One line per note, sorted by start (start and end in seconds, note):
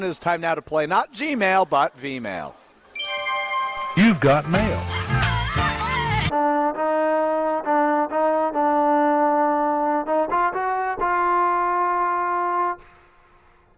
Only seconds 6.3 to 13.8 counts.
6.30 6.74 D4
6.75 7.64 D#4
7.64 8.09 D4
8.10 8.53 D#4
8.53 10.06 D4
10.06 10.28 D#4
10.30 10.53 F4
10.53 10.97 F#4
11.00 12.78 F4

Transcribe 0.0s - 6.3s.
It is time now to play not Gmail but Vmail. You've got mail.